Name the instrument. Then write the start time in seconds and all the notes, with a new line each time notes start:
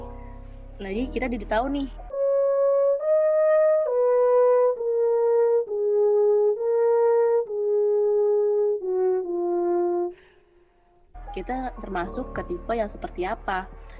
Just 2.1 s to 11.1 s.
horn
2.10 C#5
3.00 D#5
3.86 B4
4.77 A#4
5.67 G#4
6.56 A#4
7.46 G#4
8.80 F#4
9.23 F4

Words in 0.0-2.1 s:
Nah, jadi kita jadi tahu nih